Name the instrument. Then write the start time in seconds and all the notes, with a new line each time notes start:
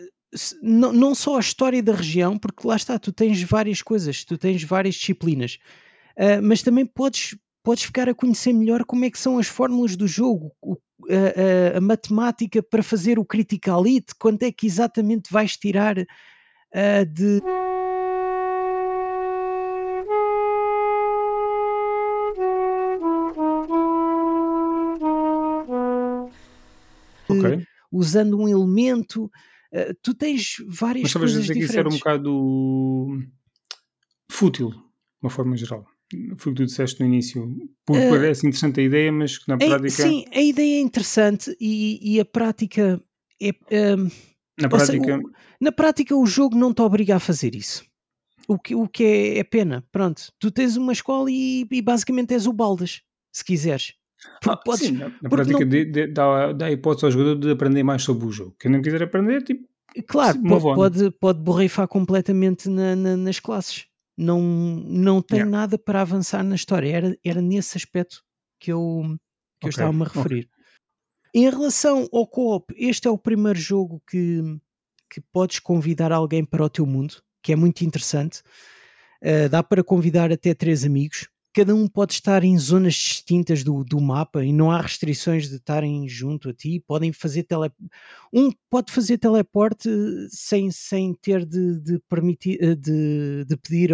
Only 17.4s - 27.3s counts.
saxophone
17.40 F#4
20.04 G#4
22.33 F#4
22.98 E4
23.34 D#4
23.65 E4
24.97 D#4
25.64 B3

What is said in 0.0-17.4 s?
não, não só a história da região, porque lá está, tu tens várias coisas, tu tens várias disciplinas, mas também podes, podes ficar a conhecer melhor como é que são as fórmulas do jogo, o, a, a, a, matemática para fazer o critical hit, quanto é que exatamente vais tirar uh, de